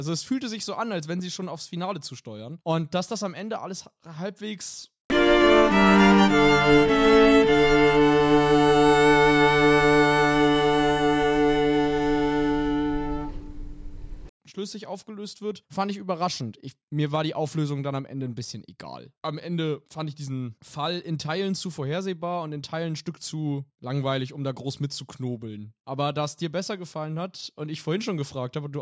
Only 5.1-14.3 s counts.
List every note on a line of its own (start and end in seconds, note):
5.10 5.40 A#3
5.10 6.85 D4
5.10 5.69 F4
5.10 5.70 D5
5.41 5.70 A3
5.70 6.28 G3
5.70 6.30 A#4
5.70 5.98 E5
5.98 6.13 F5
6.18 6.29 G5
6.28 6.87 D3
6.28 13.29 A4
6.28 6.87 F5
6.86 7.44 A3
6.86 7.45 C#4
6.86 7.46 E5
7.44 13.26 D3
7.44 13.29 D4
7.44 8.00 F5
8.00 13.25 F#5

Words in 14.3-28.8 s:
schlüssig aufgelöst wird, fand ich überraschend. Ich, mir war die Auflösung dann am Ende ein bisschen egal. Am Ende fand ich diesen Fall in Teilen zu vorhersehbar und in Teilen ein Stück zu langweilig, um da groß mitzuknobeln. Aber da es dir besser gefallen hat und ich vorhin schon gefragt habe und du